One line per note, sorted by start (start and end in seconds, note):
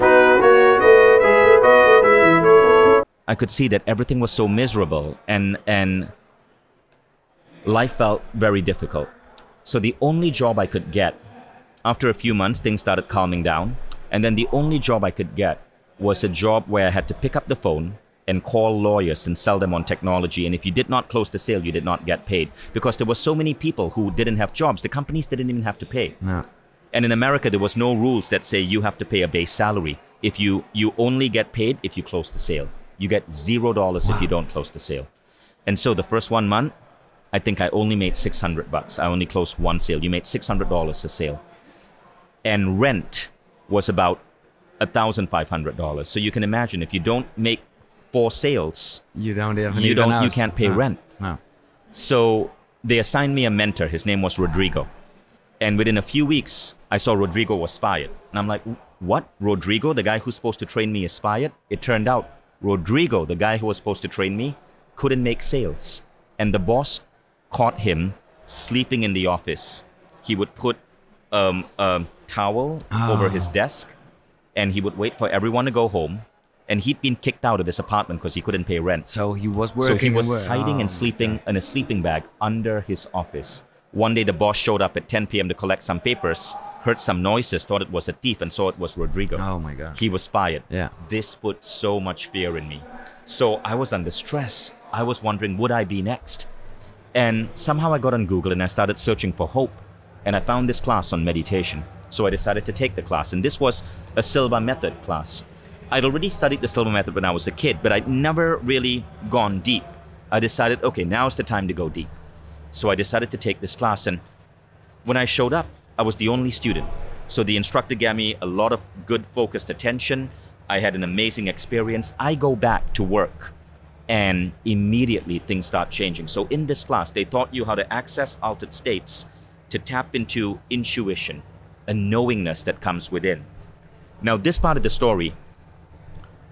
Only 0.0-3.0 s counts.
0.00 0.40 B3
0.00 0.39 D#4
0.00 0.78 F#4
0.00 0.41 B4
0.40 0.81 A#3
0.40 1.21 F#4
0.40 0.80 C#5
0.80 1.22 A3
0.80 2.42 B4
0.80 1.19 D#5
1.19 1.43 G#3
1.19 1.61 G#4
1.19 1.60 E5
1.43 1.62 A3
1.61 1.83 B3
1.61 2.02 F#4
1.61 2.02 D#5
1.85 2.02 A3
2.02 2.22 G#3
2.02 3.03 E4
2.02 2.43 E5
2.22 2.40 E3
2.40 2.60 A3
2.40 3.03 A4
2.40 3.03 C#5
2.63 2.83 B3
2.84 3.03 C#4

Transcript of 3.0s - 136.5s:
I could see that everything was so miserable and and life felt very difficult. So the only job I could get after a few months things started calming down and then the only job I could get was a job where I had to pick up the phone and call lawyers and sell them on technology and if you did not close the sale you did not get paid because there were so many people who didn't have jobs the companies didn't even have to pay and in America, there was no rules that say you have to pay a base salary. If you you only get paid if you close the sale. You get zero dollars if you don't close the sale. And so the first one month, I think I only made six hundred bucks. I only closed one sale. You made six hundred dollars a sale, and rent was about thousand five hundred dollars. So you can imagine if you don't make four sales, You don't have you even don't you can't pay No. rent. No. So they assigned me a mentor. His name was Rodrigo. And within a few weeks, I saw Rodrigo was fired. And I'm like, what? Rodrigo, the guy who's supposed to train me, is fired? It turned out Rodrigo, the guy who was supposed to train me, couldn't make sales. And the boss caught him sleeping in the office. He would put um, a towel over his ah. desk and he would wait for everyone to go home. And he'd been kicked out of his apartment because he couldn't pay rent. So he was working. So he was and hiding Oh and my sleeping in a sleeping bag under his office. One day, the boss showed up at 10 p.m. to collect some papers, heard some noises, thought it was a thief, and saw it was Rodrigo. Oh my god. He was fired. Yeah. This put so much fear in me. So I was under stress. I was wondering, would I be next? And somehow I got on Google and I started searching for hope. And I found this class on meditation. So I decided to take the class. And this was a Silva Method class. I'd already studied the Silva Method when I was a kid, but I'd never really gone deep. I decided, okay, now's the time to go deep. So I decided to take this class. And when I showed up, I was the only student. So the instructor gave me a lot of good focused attention. I had an amazing experience. I go back to work and immediately things start changing. So in this class, they taught you how to access altered states to tap into intuition, a knowingness that comes within. Now, this part of the story,